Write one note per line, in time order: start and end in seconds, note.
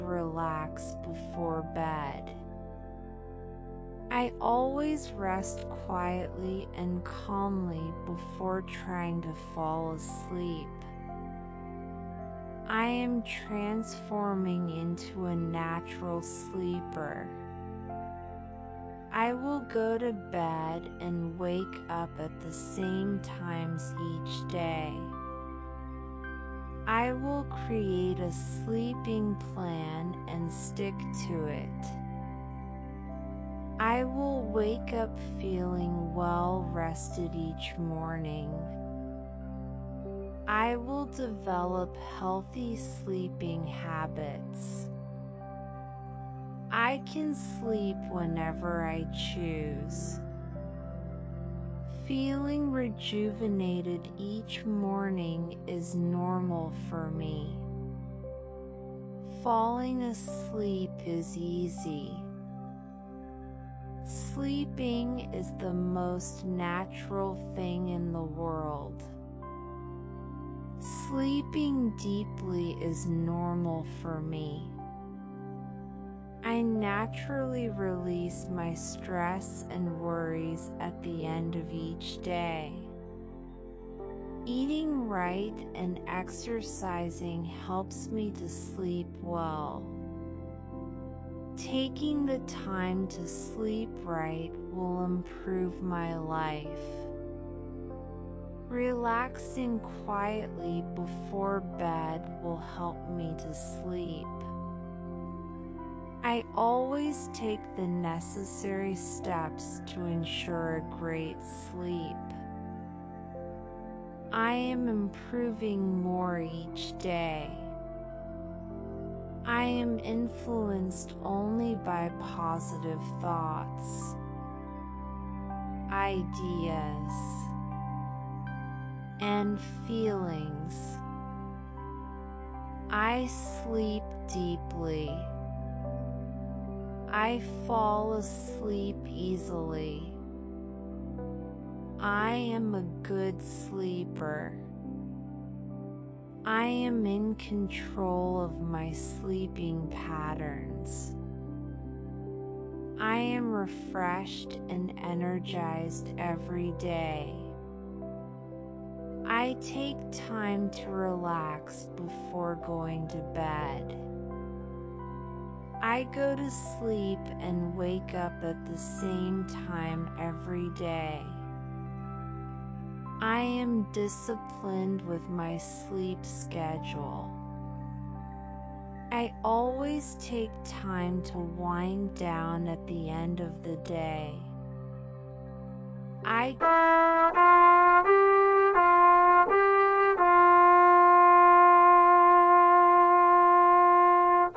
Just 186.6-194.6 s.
186.61 187.34 E4
187.34 188.05 F4
188.05 188.74 G4
188.74 189.47 F4
189.49 190.18 G4
190.18 194.51 F4